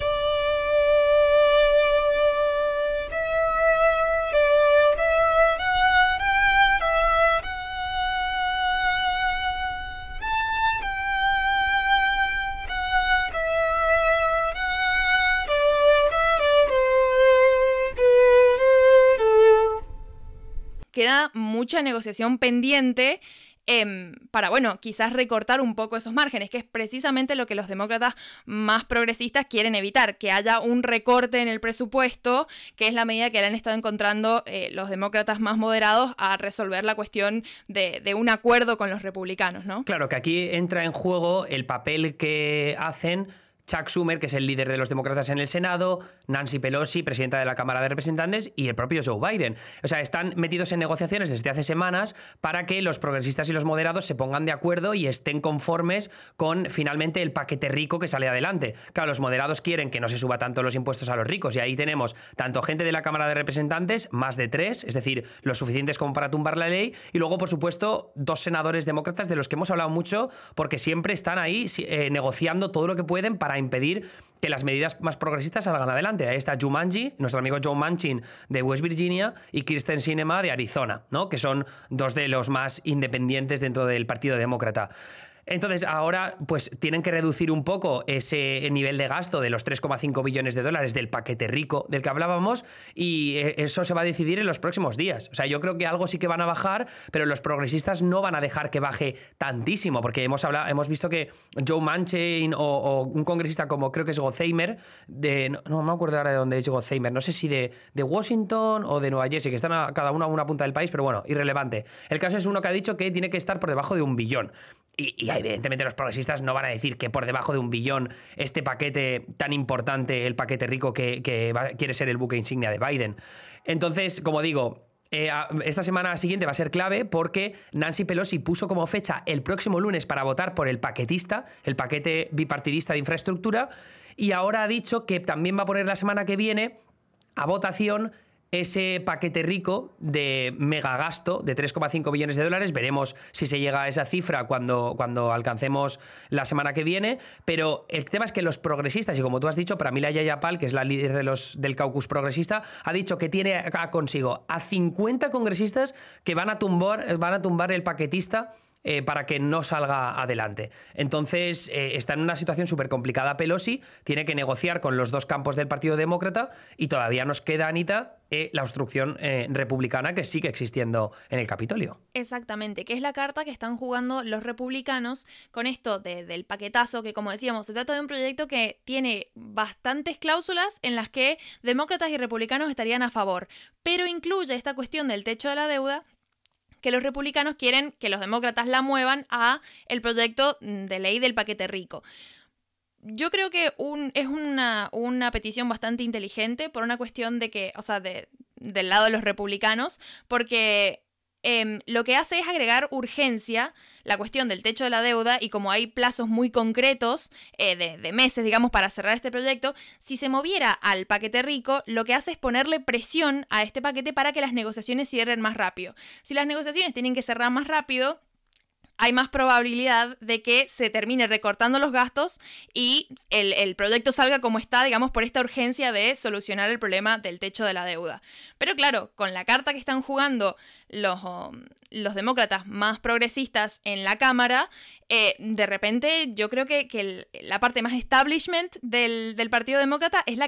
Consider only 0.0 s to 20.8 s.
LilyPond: \new Staff \with { instrumentName = "violin" } { \time 4/4 \tempo 4 = 97 d''1~ | d''4 e''2 d''4 | e''4 fis''4 g''4 e''4 | fis''1~ |
fis''8 a''4 g''2~ g''8~ | g''8 fis''4 e''2 fis''8~ | fis''4 d''4 e''8 d''8 c''4~ | c''4 b'4 c''4 a'4 | }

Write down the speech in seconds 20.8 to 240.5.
queda mucha negociación pendiente em, para, bueno, quizás recortar un poco esos márgenes, que es precisamente lo que los demócratas más progresistas quieren evitar, que haya un recorte en el presupuesto, que es la medida que le han estado encontrando eh, los demócratas más moderados a resolver la cuestión de, de un acuerdo con los republicanos, ¿no? Claro, que aquí entra en juego el papel que hacen Chuck Schumer, que es el líder de los demócratas en el Senado, Nancy Pelosi, presidenta de la Cámara de Representantes, y el propio Joe Biden. O sea, están metidos en negociaciones desde hace semanas para que los progresistas y los moderados se pongan de acuerdo y estén conformes con finalmente el paquete rico que sale adelante. Claro, los moderados quieren que no se suba tanto los impuestos a los ricos, y ahí tenemos tanto gente de la Cámara de Representantes, más de tres, es decir, los suficientes como para tumbar la ley, y luego, por supuesto, dos senadores demócratas de los que hemos hablado mucho, porque siempre están ahí eh, negociando todo lo que pueden para impedir que las medidas más progresistas salgan adelante. Ahí está Jumanji, nuestro amigo Joe Manchin de West Virginia y Kirsten Sinema de Arizona, ¿no? que son dos de los más independientes dentro del Partido Demócrata. Entonces, ahora, pues tienen que reducir un poco ese nivel de gasto de los 3,5 billones de dólares del paquete rico del que hablábamos, y eh, eso se va a decidir en los próximos días. O sea, yo creo que algo sí que van a bajar, pero los progresistas no van a dejar que baje tantísimo, porque hemos, hablado, hemos visto que Joe Manchin o, un congresista como creo que es Gozheimer, de, no, me acuerdo ahora de dónde es Gozheimer, no sé si de, de Washington o de Nueva Jersey, que están cada uno a una punta del país, pero bueno, irrelevante. El caso es uno que ha dicho que tiene que estar por debajo de un billón. Y, evidentemente los progresistas no van a decir que por debajo de un billón este paquete tan importante, el paquete rico que, quiere ser el buque insignia de Biden. Entonces, como digo, eh, esta semana siguiente va a ser clave porque Nancy Pelosi puso como fecha el próximo lunes para votar por el paquetista, el paquete bipartidista de infraestructura, y ahora ha dicho que también va a poner la semana que viene a votación ese paquete rico de megagasto de 3,5 billones de dólares. Veremos si se llega a esa cifra cuando, cuando alcancemos la semana que viene. Pero el tema es que los progresistas, y como tú has dicho, para mí la Yaya Pal, que es la líder de los, del caucus progresista, ha dicho que tiene consigo a 50 congresistas que van a tumbar, van a tumbar el paquetista eh, para que no salga adelante. Entonces, eh, está en una situación súper complicada Pelosi, tiene que negociar con los dos campos del Partido Demócrata y todavía nos queda, Anita, eh, la obstrucción republicana que sigue existiendo en el Capitolio. Exactamente, que es la carta que están jugando los republicanos con esto del paquetazo, que como decíamos, se trata de un proyecto que tiene bastantes cláusulas en las que demócratas y republicanos estarían a favor, pero incluye esta cuestión del techo de la deuda que los republicanos quieren que los demócratas la muevan a el proyecto de ley del paquete rico. Yo creo que es una, una, petición bastante inteligente por una cuestión de que, o sea, de, del lado de los republicanos, porque Em, lo que hace es agregar urgencia la cuestión del techo de la deuda y como hay plazos muy concretos eh, de, de, meses, digamos, para cerrar este proyecto, si se moviera al paquete rico, lo que hace es ponerle presión a este paquete para que las negociaciones cierren más rápido. Si las negociaciones tienen que cerrar más rápido, hay más probabilidad de que se termine recortando los gastos y el, proyecto salga como está, digamos, por esta urgencia de solucionar el problema del techo de la deuda. Pero claro, con la carta que están jugando los, um, demócratas más progresistas en la Cámara, eh, de repente yo creo que, la parte más establishment del, Partido Demócrata es la